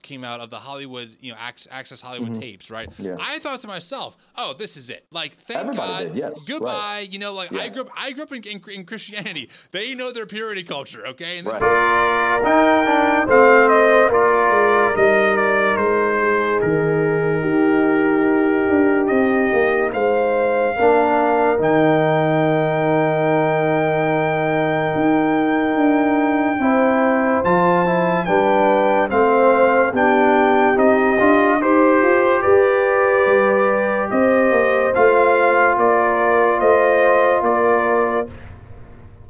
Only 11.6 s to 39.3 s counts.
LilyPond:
<<
  \new Staff \with { instrumentName = "trumpet" } { \time 4/4 \tempo 4 = 72 d''4 g''4 f''8 dis''8 d''4 | dis''8 d''8 c''4 ais'2~ | ais'4 dis''4 f''2 | g''1~ |
g''2. a''4 | g''4 f''4 g''4 dis''4 | c''4 d''2 dis''4 | f''4 d''4 dis''4 d''4 | }
  \new Staff \with { instrumentName = "horn" } { \time 4/4 ais'2 c''4 ais'4~ | ais'4. gis'4. g'4~ | g'2 c''4 ais'4~ | ais'1~ |
ais'2 c''2 | b'4 c''4 g'2 | c''4 b'2 c''4~ | c''4 ais'4 c''4 ais'4 | }
  \new Staff \with { instrumentName = "trombone" } { \time 4/4 f'4 dis'8 d'8 c'4 f'4 | dis'1~ | dis'2. d'4 | dis'1~ |
dis'2 e'4 f'8 e'8 | d'4 c'4 d'4 dis'8 f'8 | g'1 | f'1 | }
  \new Staff \with { instrumentName = "tuba" } { \time 4/4 ais4 dis'4 a4 ais8 gis8 | g4 gis4 dis4 dis'4~ | dis'8 d'8 c'8 ais8 gis4 ais4 | dis1 |
dis'4 d'4 c'4 f4 | g4 a4 b4 c'8 d'8 | dis'8 f'8 g'4 g4 c'8 ais8 | a4 ais4 a4 ais4 | }
>>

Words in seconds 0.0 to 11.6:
came out of the Hollywood, you know, Access Hollywood mm-hmm. tapes, right? Yeah. I thought to myself, "Oh, this is it. Like, thank Everybody God, yes. goodbye." Right. You know, like yeah. I grew up, I grew up in, in, in, Christianity. They know their purity culture, okay, and this right.